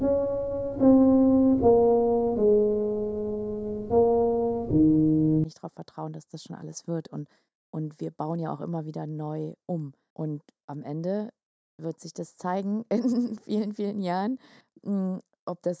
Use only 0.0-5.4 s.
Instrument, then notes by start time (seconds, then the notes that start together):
tuba
0.00 C#4
0.80 C4
1.62 A#3
2.36 G#3
3.90 A#3
4.70 D#3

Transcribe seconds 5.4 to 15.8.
ich darauf vertrauen, dass das schon alles wird? Und, und wir bauen ja auch immer wieder neu um. Und am Ende wird sich das zeigen in vielen, vielen Jahren, mh, ob das